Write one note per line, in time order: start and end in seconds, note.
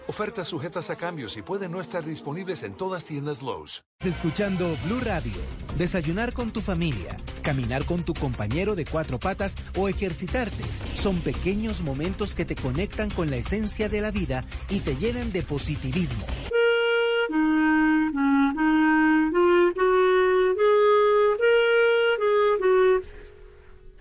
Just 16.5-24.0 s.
16.50 17.29 A#4
17.29 18.10 D#4
18.12 18.52 C#4
18.54 19.31 D#4
19.31 19.71 F4
19.75 20.55 F#4
20.55 21.36 G#4
21.38 22.18 A#4
22.18 22.58 G#4
22.58 22.99 F#4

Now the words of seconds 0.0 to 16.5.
Ofertas sujetas a cambios y pueden no estar disponibles en todas tiendas Lowe's. Escuchando Blue Radio. Desayunar con tu familia, caminar con tu compañero de cuatro patas o ejercitarte. Son pequeños momentos que te conectan con la esencia de la vida y te llenan de positivismo.